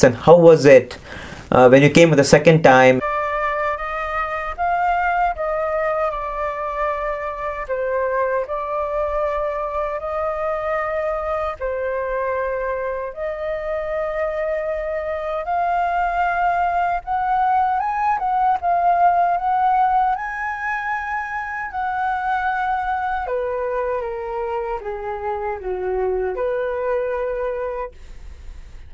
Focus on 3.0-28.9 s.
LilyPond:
\new Staff \with { instrumentName = "flute" } { \time 4/4 \tempo 4 = 77 d''4 dis''4 f''4 dis''4 | d''2 c''4 d''4~ | d''4 dis''2 c''4~ | c''4 dis''2. |
f''2 fis''4 gis''8 fis''8 | f''4 fis''4 gis''2 | fis''2 b'4 ais'4 | gis'4 fis'4 b'2 | }